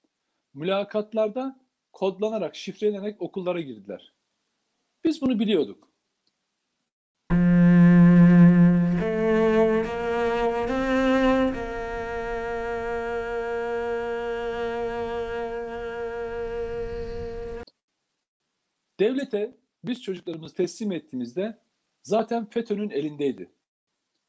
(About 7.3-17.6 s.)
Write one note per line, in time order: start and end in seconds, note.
7.30 8.98 F3
9.00 9.84 A3
9.85 10.68 A#3
10.68 11.53 C4
11.53 17.63 A#3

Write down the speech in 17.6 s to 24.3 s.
Devlete biz çocuklarımızı teslim ettiğimizde zaten FETÖ'nün elindeydi.